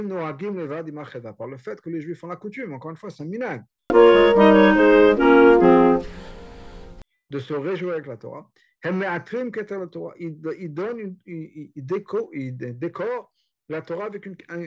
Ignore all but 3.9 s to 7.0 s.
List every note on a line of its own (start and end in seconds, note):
3.90 4.13 A#3
3.90 4.31 F4
3.90 4.73 A#4
3.90 4.36 C#5
4.13 4.33 G#3
4.34 4.76 G3
4.34 5.14 D#4
4.34 4.52 D#5
4.52 4.73 C#5
4.75 5.17 G#3
4.75 5.16 G#4
4.75 5.16 C5
5.14 5.60 A#3
5.14 5.55 C#4
5.14 5.99 F4
5.14 5.58 A#4
5.58 6.02 F3
5.58 5.99 C4
5.58 5.99 G#4